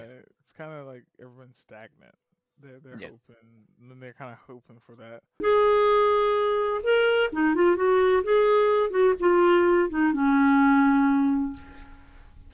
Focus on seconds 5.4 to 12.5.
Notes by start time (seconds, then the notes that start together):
5.40 G#4
6.83 A#4
7.32 D#4
7.54 F4
7.75 F#4
8.23 G#4
8.90 F#4
9.19 F4
9.89 D#4
10.12 C#4